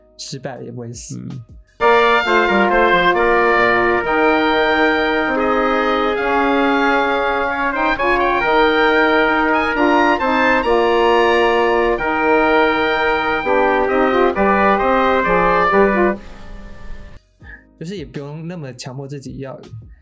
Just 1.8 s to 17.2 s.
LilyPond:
<<
  \new Staff \with { instrumentName = "oboe" } { \time 4/4 \tempo 4 = 134 f''2 c''4 d''4~ | d''4 g''2. | dis''4.~ dis''16 f''2~ f''16~ | f''4~ f''16 g''8 gis''8 g''4.~ g''16~ |
g''4~ g''16 gis''8 ais''4 a''4 ais''16~ | ais''2~ ais''8. g''4~ g''16~ | g''2. dis''4 | d''4 dis''4 d''2 | }
  \new Staff \with { instrumentName = "trumpet" } { \time 4/4 d''4 c''8 ais'8 c''4 ais'4~ | ais'1 | gis'1~ | gis'8. cis''8 c''8 cis''4 ais'4~ ais'16~ |
ais'2~ ais'8. c''4 d''16~ | d''2~ d''8. ais'4~ ais'16~ | ais'2 g'2 | b'4 c''2 b'4 | }
  \new Staff \with { instrumentName = "saxophone" } { \time 4/4 ais'4 f'2.~ | f'4 dis'2.~ | dis'4.~ dis'16 cis'2~ cis'16~ | cis'4~ cis'16 dis'8 f'4 dis'4~ dis'16~ |
dis'4.~ dis'16 f'4 dis'4 f'16~ | f'2~ f'8. dis'4~ dis'16~ | dis'2 d'4 dis'8 f'8 | g'2 gis'4 g'8 f'8 | }
  \new Staff \with { instrumentName = "bassoon" } { \time 4/4 ais4 a8 g8 a8 f8 ais4 | ais,4 dis2~ dis8. c'16~ | c'4.~ c'16 cis'2~ cis'16~ | cis'4.~ cis'16 cis4 dis4~ dis16~ |
dis8. dis'4 d'4 c'4 ais16~ | ais2~ ais8. dis4~ dis16~ | dis2 b4 c'4 | g4 c'4 f4 g4 | }
>>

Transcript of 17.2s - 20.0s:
就是也不用那么强迫自己要